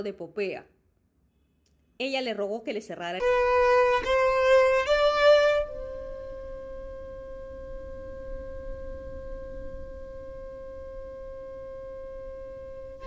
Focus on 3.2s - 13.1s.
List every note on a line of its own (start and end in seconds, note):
3.20 4.02 B4
4.04 4.86 C5
4.86 5.67 D5
5.67 13.06 C5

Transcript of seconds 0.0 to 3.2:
de Popea. Ella le rogó que le cerrara